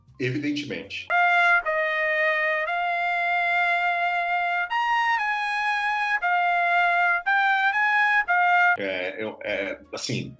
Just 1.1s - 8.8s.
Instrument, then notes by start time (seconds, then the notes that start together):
trumpet
1.10 F5
1.65 D#5
2.66 F5
4.70 A#5
5.18 G#5
6.21 F5
7.25 G5
7.72 G#5
8.27 F5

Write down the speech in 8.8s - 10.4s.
É, é, assim,